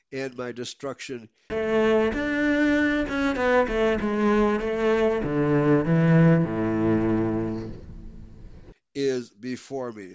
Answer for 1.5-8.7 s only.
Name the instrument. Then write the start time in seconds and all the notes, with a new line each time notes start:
cello
1.50 A3
2.13 D4
3.08 C#4
3.36 B3
3.67 A3
4.01 G#3
4.60 A3
5.23 D3
5.85 E3
6.44 A2